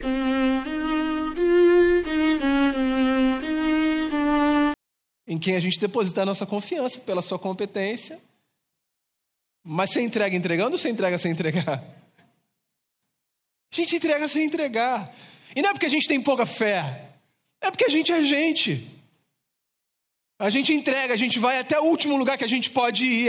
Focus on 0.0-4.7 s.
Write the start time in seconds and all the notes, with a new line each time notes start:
0.02 C4
0.65 D#4
1.36 F4
2.05 D#4
2.40 C#4
2.73 C4
3.42 D#4
4.10 D4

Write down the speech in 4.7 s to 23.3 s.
em quem a gente deposita a nossa confiança pela sua competência. Mas você entrega entregando ou você entrega sem entregar? A gente entrega sem entregar. E não é porque a gente tem pouca fé, é porque a gente é gente. A gente entrega, a gente vai até o último lugar que a gente pode ir,